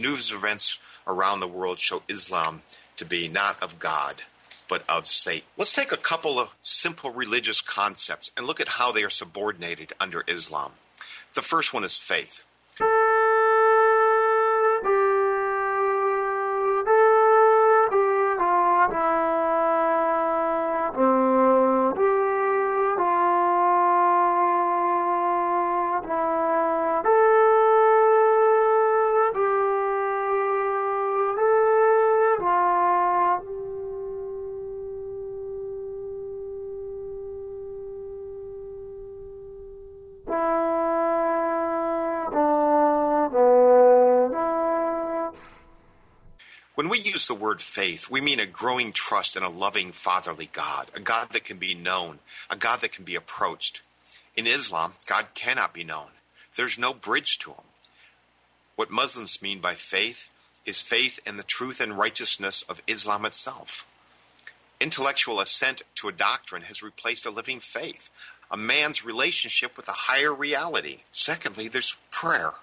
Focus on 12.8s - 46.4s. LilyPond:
\new Staff \with { instrumentName = "trombone" } { \time 4/4 \tempo 4 = 59 a'2 g'2 | a'4 g'8 f'8 e'2 | c'4 g'4 f'2~ | f'4 e'4 a'2~ |
a'16 g'2 a'4 f'8.~ | f'16 g'2.~ g'8.~ | g'2. e'4~ | e'4 d'4 b4 e'4 | }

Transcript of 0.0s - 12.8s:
news events around the world show Islam to be not of God, but of Satan. Let's take a couple of simple religious concepts and look at how they are subordinated under Islam. The first one is faith.